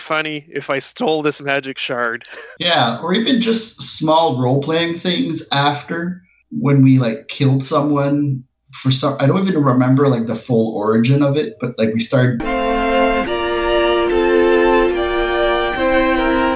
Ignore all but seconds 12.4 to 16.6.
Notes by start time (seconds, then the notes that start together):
12.40 A3 C4 C5 F5
13.25 A#3 F4 D5 A#5
14.08 C4 A4 A5
14.89 A#3 G5
14.96 D5
15.76 C4 E4 C5
16.17 A#4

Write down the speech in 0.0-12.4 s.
funny if I stole this magic shard. Yeah, or even just small role playing things after when we like killed someone for some I don't even remember like the full origin of it, but like we started